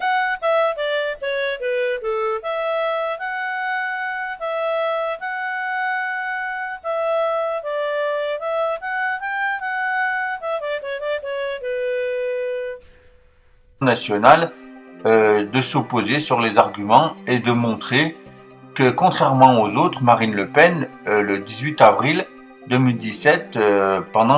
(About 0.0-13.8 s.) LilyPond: \new Staff \with { instrumentName = "clarinet" } { \time 4/4 \tempo 4 = 150 fis''4 e''4 d''4 cis''4 | b'4 a'4 e''2 | fis''2. e''4~ | e''4 fis''2.~ |
fis''4 e''2 d''4~ | d''4 e''4 fis''4 g''4 | fis''2 e''8 d''8 cis''8 d''8 | cis''4 b'2. | }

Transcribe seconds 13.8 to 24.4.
National de s'opposer sur les arguments et de montrer que contrairement aux autres, Marine Le Pen, le 18 avril, 2017, euh, pendant